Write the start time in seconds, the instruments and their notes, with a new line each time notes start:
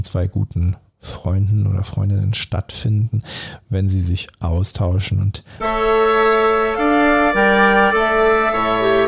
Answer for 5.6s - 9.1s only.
5.60 bassoon A3, clarinet A4, oboe C#5, flute E5
6.75 bassoon D4, oboe D5, flute F5
7.33 bassoon G3, clarinet A#4, flute G5
7.92 bassoon A3, clarinet A4
7.98 flute E5
8.52 bassoon A2, oboe C#5
8.80 clarinet G4